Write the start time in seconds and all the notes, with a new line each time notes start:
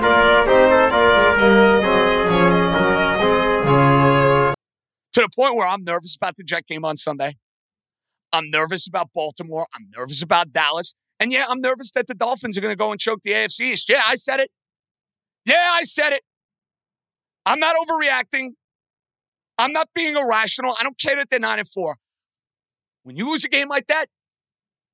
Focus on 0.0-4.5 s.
0.00 A#3 F4 A#4 D5
0.46 C4 D#4 G4 C5
0.70 A4
0.90 A#3 F4 A#4 D5
1.15 G#3
1.37 G3 A#3 D#5
1.81 F#3 C4 G#4
2.27 F3 C#4 C#5
2.50 D#5
2.74 F#3 A#4
3.18 G#3 C4 G#4
3.63 C#3 F4 C#5